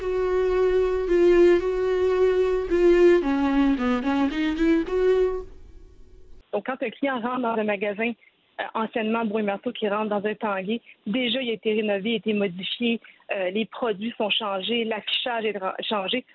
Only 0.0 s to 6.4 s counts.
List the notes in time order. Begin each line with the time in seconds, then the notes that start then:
0.00 F#4
1.08 F4
1.60 F#4
2.70 F4
3.22 C#4
3.78 B3
4.02 C#4
4.30 D#4
4.56 E4
4.87 F#4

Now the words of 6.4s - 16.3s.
Donc, quand un client rentre dans un magasin euh, anciennement Brumerto qui rentre dans un Tanguay, déjà, il a été rénové, il a été modifié, euh, les produits sont changés, l'affichage est changé.